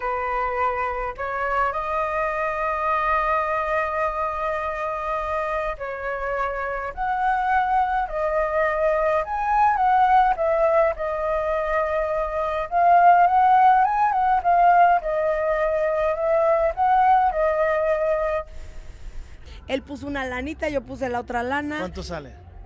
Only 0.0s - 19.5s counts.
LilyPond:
\new Staff \with { instrumentName = "flute" } { \time 4/4 \tempo 4 = 104 b'2 cis''4 dis''4~ | dis''1~ | dis''2 cis''2 | fis''2 dis''2 |
gis''4 fis''4 e''4 dis''4~ | dis''2 f''4 fis''4 | gis''8 fis''8 f''4 dis''2 | e''4 fis''4 dis''2 | }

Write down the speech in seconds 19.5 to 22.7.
Él puso una lanita, yo puse la otra lana. ¿Cuánto sale?